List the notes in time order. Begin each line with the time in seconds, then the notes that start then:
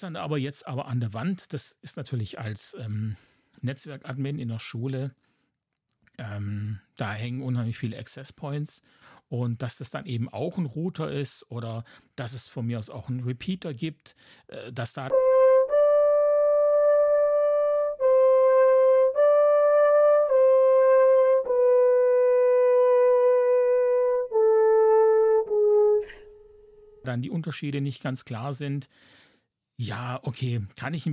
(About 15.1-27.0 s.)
15.10 C5
15.68 D5
17.99 C5
19.14 D5
20.29 C5
21.45 B4
24.31 A4
25.46 G#4